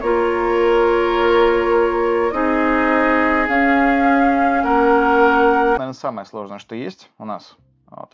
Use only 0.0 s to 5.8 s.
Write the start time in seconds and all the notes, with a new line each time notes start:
0.00 A#3 F4 A#4 C#5
2.31 C4 D#4 G#4 D#5
3.47 C#4 F5
4.63 A#3 A#4 F#5